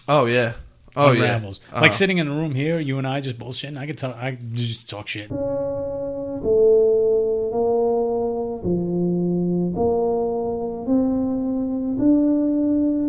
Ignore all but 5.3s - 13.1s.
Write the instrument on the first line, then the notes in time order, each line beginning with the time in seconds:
tuba
5.30 C#4
6.43 A3
7.51 A#3
8.63 F3
9.75 A#3
10.86 C4
11.98 D4